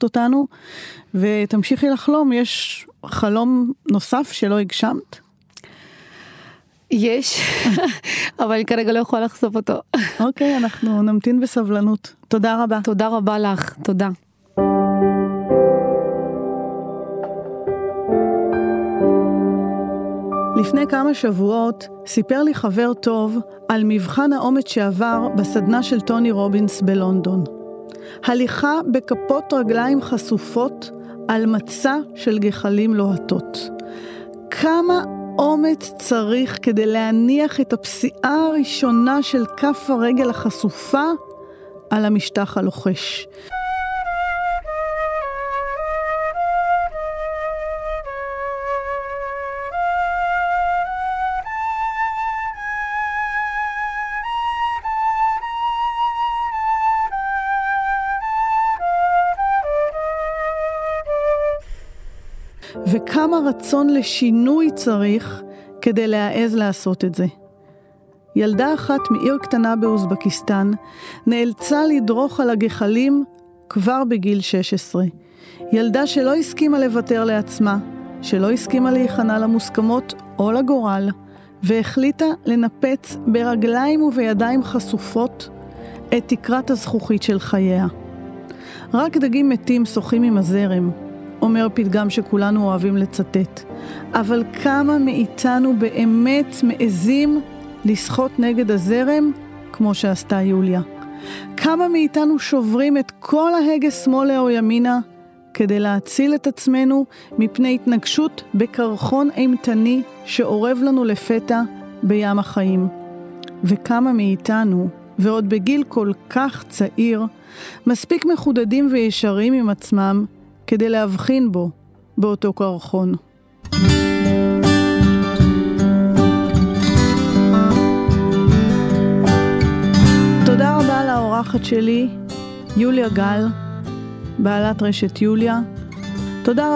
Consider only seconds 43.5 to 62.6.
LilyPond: \new Staff \with { instrumentName = "flute" } { \time 4/4 \tempo 4 = 106 fis''4 f''4 dis''4 cis''4 | dis''4 f''4 dis''2 | cis''2. f''4~ | f''4 fis''4 a''2 |
gis''2. ais''4 | a''4 ais''2 a''4 | g''2 a''4 f''4 | g''8 d''8 dis''2 d''4 | }